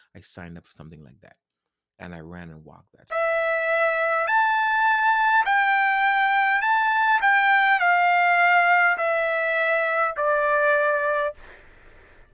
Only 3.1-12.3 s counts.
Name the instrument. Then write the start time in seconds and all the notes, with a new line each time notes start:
trumpet
3.10 E5
4.27 A5
5.45 G5
6.61 A5
7.21 G5
7.79 F5
8.97 E5
10.16 D5